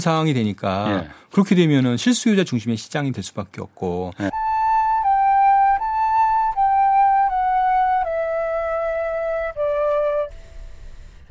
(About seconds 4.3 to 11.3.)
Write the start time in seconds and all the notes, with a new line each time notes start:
4.30 A5
5.03 G5
5.79 A5
6.55 G5
7.29 F#5
8.04 E5
9.55 D5